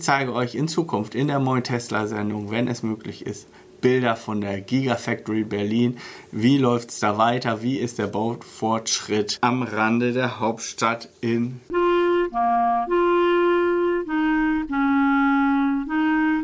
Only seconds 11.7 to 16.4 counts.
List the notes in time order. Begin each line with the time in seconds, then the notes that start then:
11.70 F4
12.30 A#3
12.87 F4
14.04 D#4
14.69 C#4
15.86 D#4